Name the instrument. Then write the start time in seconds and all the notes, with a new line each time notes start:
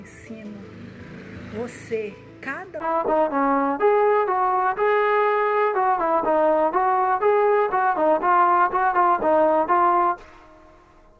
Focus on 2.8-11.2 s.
trombone
2.80 E4
3.07 D#4
3.30 C#4
3.79 G#4
4.27 F#4
4.76 G#4
5.74 F#4
5.99 E4
6.24 D#4
6.72 F#4
7.20 G#4
7.71 F#4
7.96 D#4
8.21 F4
8.71 F#4
8.94 F4
9.21 D#4
9.68 F4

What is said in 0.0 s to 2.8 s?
ensino, você, cada